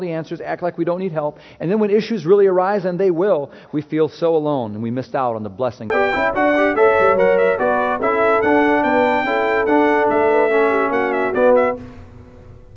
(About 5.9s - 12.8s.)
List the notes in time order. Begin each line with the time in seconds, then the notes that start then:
5.90 B3 G4 D5 G5
6.12 C#4 E4 E5
6.34 D4 F#4 D5 F#5
6.56 G4
6.74 A3 A4 C#5 E5
6.99 G3
7.15 F#3 A#4 F#5
7.37 E5
7.58 B3 F#4 B4 D5
7.99 C#4 E4 A4 E5
8.41 D4 F#5
8.83 B3 B4 G5
9.24 C#4 E4 A4
9.66 D4 F#5
10.09 A3 E5
10.29 B4
10.49 C#4 A4
10.69 G4
10.89 A#3 F#4 F#5
11.12 E5
11.34 B3 D5
11.55 E5